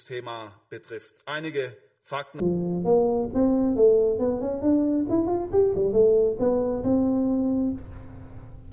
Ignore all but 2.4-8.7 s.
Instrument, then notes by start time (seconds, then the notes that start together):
tuba
2.40 F3
2.84 A#3
3.34 C4
3.76 A3
4.19 B3
4.41 C#4
4.61 D4
5.09 E4
5.27 F4
5.52 G4
5.75 G3
5.93 A3
6.39 B3
6.83 C4